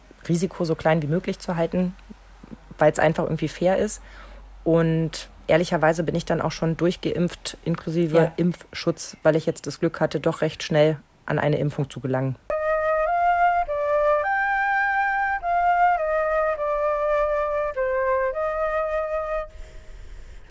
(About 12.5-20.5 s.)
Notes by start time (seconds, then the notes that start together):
12.50 D#5
13.06 F5
13.67 D5
14.23 G5
15.41 F5
15.97 D#5
16.56 D5
17.75 C5
18.32 D#5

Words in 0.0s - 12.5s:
Risiko so klein wie möglich zu halten, weil es einfach irgendwie fair ist. Und ehrlicherweise bin ich dann auch schon durchgeimpft, inklusive Ja. Impfschutz, weil ich jetzt das Glück hatte, doch recht schnell an eine Impfung zu gelangen.